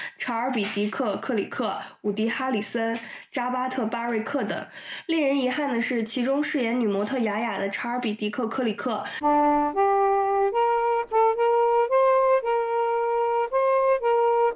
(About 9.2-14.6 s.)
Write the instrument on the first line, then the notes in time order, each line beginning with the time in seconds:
saxophone
9.21 D4
9.73 G4
10.51 A#4
11.10 A4
11.35 A#4
11.89 C5
12.42 A#4
13.50 C5
14.00 A#4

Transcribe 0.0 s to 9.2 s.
查尔比·迪克·克里克、伍迪·哈里森、扎巴特·巴瑞克等。令人遗憾的是，其中饰演女模特雅雅的查尔比·迪克·克里克